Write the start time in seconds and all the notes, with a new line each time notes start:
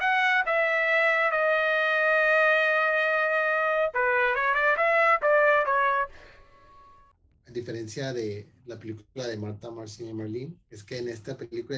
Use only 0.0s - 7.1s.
0.00 F#5
0.46 E5
1.31 D#5
3.94 B4
4.35 C#5
4.54 D5
4.76 E5
5.22 D5
5.65 C#5